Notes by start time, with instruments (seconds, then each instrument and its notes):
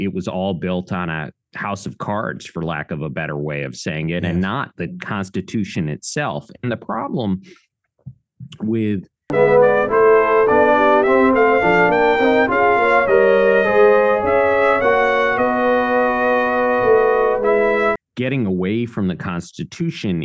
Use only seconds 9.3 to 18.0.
9.30 tuba G#3, trombone B3, horn B4, trumpet E5
9.61 trumpet D5
9.87 tuba A3, trombone E4, horn A4, trumpet C5
10.47 tuba B3, trombone D4, trumpet D5
10.75 horn G4
11.03 trombone C4, tuba C4, trumpet E5
11.33 tuba A3, horn C5, trumpet F5
11.60 tuba F3, trombone D4, horn A4
11.88 tuba A#3, horn A#4, trumpet G5
12.19 tuba C4, trombone D#4
12.47 tuba C#4, trombone F4, horn G#4, trumpet F5
12.76 tuba A#3, horn C#5
13.07 tuba G3, trombone A#4, trumpet D#5
13.64 tuba G#3, trombone G#4, horn C5
14.20 tuba C#4, horn C#5, trumpet E5
14.81 tuba A#3, trombone F#4, trumpet F#5
15.36 tuba B3, horn B4, trumpet D#5
16.82 tuba A3
17.38 tuba G#3, trombone E4, trumpet E5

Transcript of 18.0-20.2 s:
getting away from the Constitution